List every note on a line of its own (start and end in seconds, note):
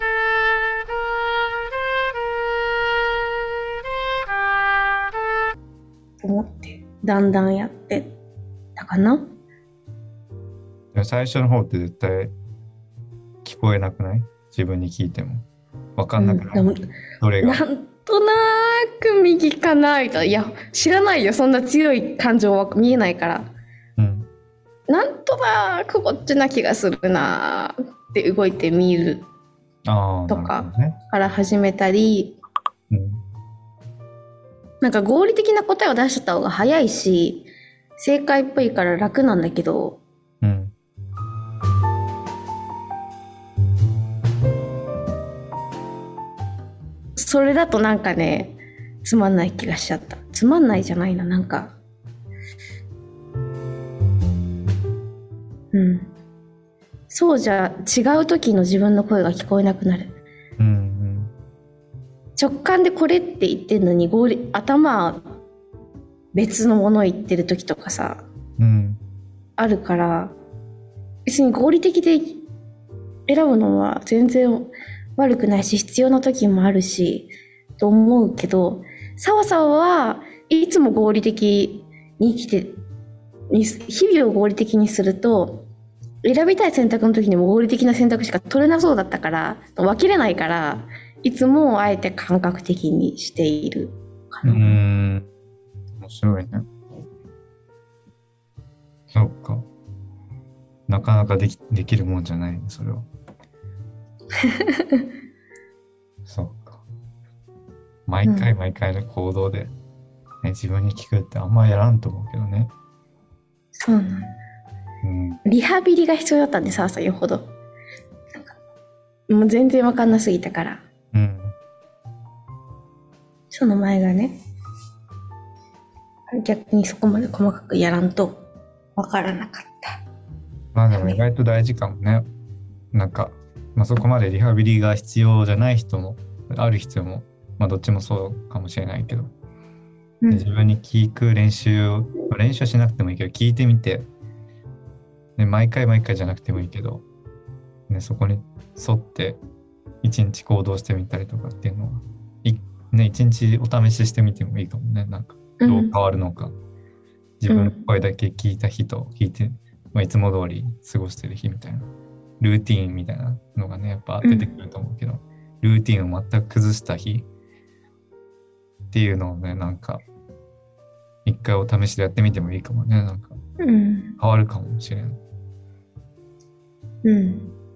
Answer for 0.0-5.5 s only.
0.00 0.84 A4
0.87 1.71 A#4
1.71 2.13 C5
2.13 3.83 A#4
3.83 4.26 C5
4.26 5.12 G4
5.13 5.54 A4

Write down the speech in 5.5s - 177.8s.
思って、だんだんやってたかな。最初の方って絶対聞こえなくない？自分に聞いても。わかんなくなる、うん、どれが？なんとなく右かなみたいな。いや、知らないよ。そんな強い感情は見えないから。うん。なんとなくこっちな気がするなって動いてみるとかから始めたり、なんか合理的な答えを出しちゃった方が早いし、正解っぽいから楽なんだけど、うん。それだとなんかね、つまんない気がしちゃった。つまんないじゃないな、なんか。うん。そうじゃ違う時の自分の声が聞こえなくなる。直感でこれって言ってるのに合理頭別のもの言ってる時とかさ、うん、あるから別に合理的で選ぶのは全然悪くないし必要な時もあるしと思うけど澤さんはいつも合理的に生きて日々を合理的にすると選びたい選択の時にも合理的な選択しか取れなそうだったから、分けれないから、いつもあえて感覚的にしているかな。うん。面白いね。そっか。なかなかできできるもんじゃないね、それは。そっか。毎回毎回の行動で、ね、自分に聞くってあんまやらんと思うけどね。そうなんだ。リハビリが必要だったんでさ、さよほど。もう全然わかんなすぎたから。うん。その前がね、逆にそこまで細かくやらんとわからなかった。まあでも意外と大事かもね。なんか、まあ、そこまでリハビリが必要じゃない人も、ある必要も、まあどっちもそうかもしれないけど、うん、自分に聞く練習を、練習はしなくてもいいけど、聞いてみて、ね、毎回毎回じゃなくてもいいけど、ね、そこに沿って一日行動してみたりとかっていうのは、いね、一日お試ししてみてもいいかもね。なんか、どう変わるのか。うん、自分の声だけ聞いた日と聞いて、まあ、いつも通り過ごしてる日みたいな、ルーティーンみたいなのがね、やっぱ出てくると思うけど、うん、ルーティーンを全く崩した日っていうのをね、なんか、一回お試しでやってみてもいいかもね。なんか、変わるかもしれん。うん。